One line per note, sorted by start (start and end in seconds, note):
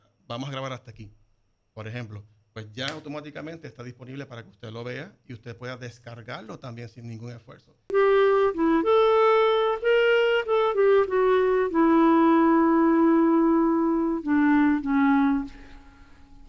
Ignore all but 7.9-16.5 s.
7.90 8.53 G4
8.54 8.83 E4
8.83 9.77 A4
9.81 10.44 A#4
10.45 10.74 A4
10.74 11.06 G4
11.07 11.70 F#4
11.70 14.22 E4
14.22 14.81 D4
14.81 15.44 C#4